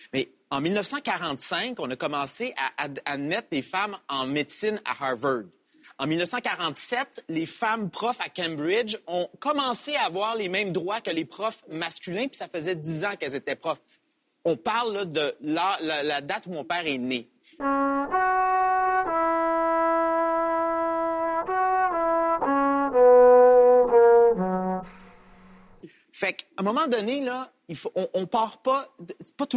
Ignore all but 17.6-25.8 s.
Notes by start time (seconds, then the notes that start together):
17.60 C#4
18.11 F#4
19.06 E4
21.46 F#4
21.92 E4
22.44 C#4
22.91 B3
23.90 A#3
24.35 F#3